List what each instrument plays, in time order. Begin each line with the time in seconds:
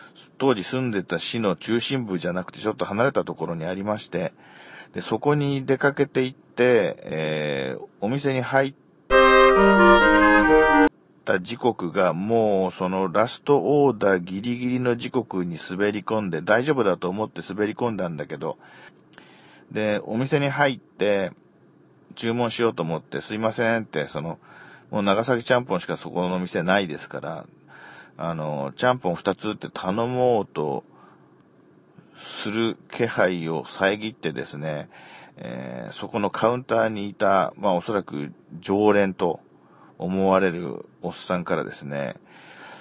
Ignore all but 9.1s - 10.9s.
9.10 bassoon C4, clarinet G4, oboe C5, flute D#5
9.55 bassoon G3, oboe A#4
9.76 clarinet F4, flute D5
9.98 bassoon G#3, clarinet D#4, flute C5
10.20 oboe G#4
10.42 bassoon D#3, oboe G4, flute A#4
10.68 clarinet D4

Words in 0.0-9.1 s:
当時住んでた市の中心部じゃなくてちょっと離れたところにありまして、で、そこに出かけて行って、えー、お店に入っ